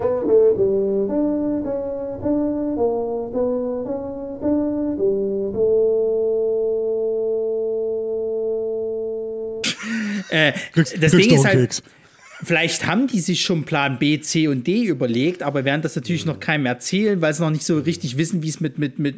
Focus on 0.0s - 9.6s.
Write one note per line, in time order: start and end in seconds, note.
0.00 0.26 B3
0.27 0.54 A3
0.57 1.08 G3
1.08 1.63 D4
1.64 2.19 C#4
2.22 2.76 D4
2.76 3.32 A#3
3.33 3.85 B3
3.85 4.40 C#4
4.42 4.97 D4
4.98 5.53 G3
5.53 9.64 A3